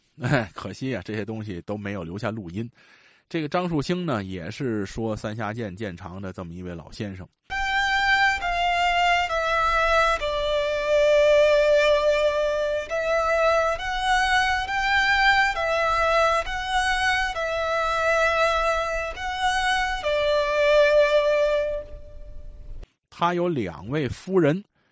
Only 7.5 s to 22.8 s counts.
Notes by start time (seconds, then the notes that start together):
7.50 G5
8.41 F5
9.29 E5
10.19 D5
12.89 E5
13.78 F#5
14.67 G5
15.55 E5
16.45 F#5
17.34 E5
19.16 F#5
20.03 D5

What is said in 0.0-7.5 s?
哎，可惜啊，这些东西都没有留下录音。这个张树兴呢，也是说三峡剑剑长的这么一位老先生，